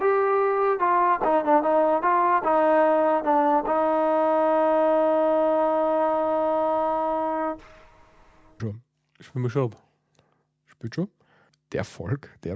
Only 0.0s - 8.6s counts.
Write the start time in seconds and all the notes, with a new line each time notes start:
0.00 G4
0.79 F4
1.24 D#4
1.44 D4
1.62 D#4
2.02 F4
2.43 D#4
3.23 D4
3.66 D#4